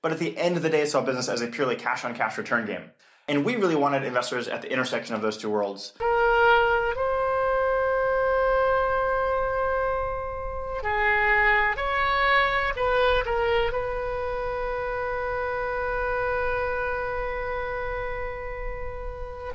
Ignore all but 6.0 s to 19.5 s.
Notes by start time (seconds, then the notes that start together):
6.00 A#4
6.95 C5
10.83 G#4
11.76 C#5
12.76 B4
13.25 A#4
13.72 B4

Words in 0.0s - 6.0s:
But at the end of the day, saw business as a purely cash on cash return game. And we really wanted investors at the intersection of those two worlds.